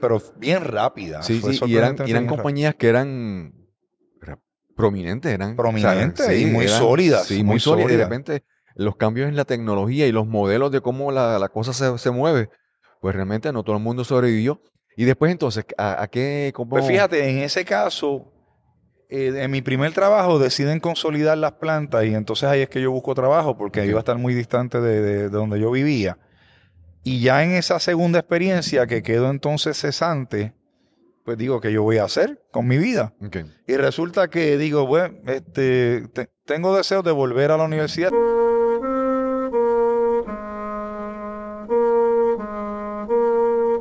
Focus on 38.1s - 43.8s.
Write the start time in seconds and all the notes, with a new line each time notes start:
38.10 A#3
38.79 C4
39.51 A#3
40.26 G#3
41.67 A#3
42.36 G#3
43.07 A#3